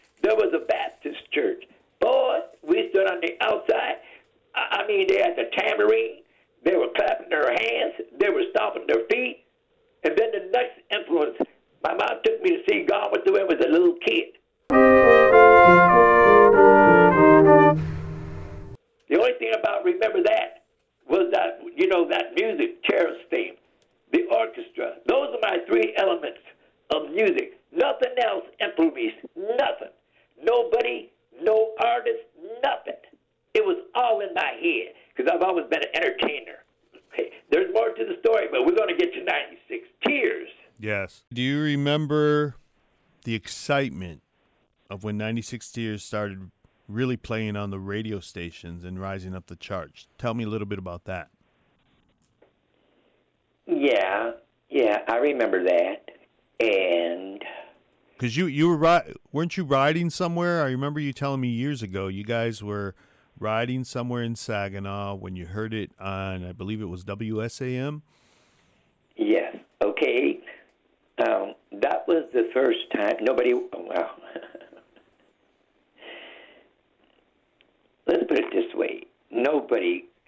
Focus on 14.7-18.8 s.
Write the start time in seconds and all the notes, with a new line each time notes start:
14.70 C4 G4 C5 D#5
15.03 A#3
15.29 A3 F4 F5
15.64 F3
15.88 A#3 A#4 D5
16.24 G#3
16.52 G3 D4 A#4
16.83 F3 A4
17.10 D#3 D#4 G4 C5
17.45 D4 D5